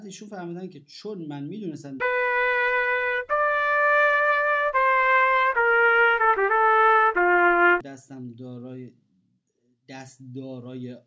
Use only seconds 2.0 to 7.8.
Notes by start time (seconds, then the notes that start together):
2.00 B4
3.29 D5
4.73 C5
5.55 A#4
6.19 A4
6.36 G4
6.49 A4
7.15 F4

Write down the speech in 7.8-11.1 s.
دستم دارای دست دارای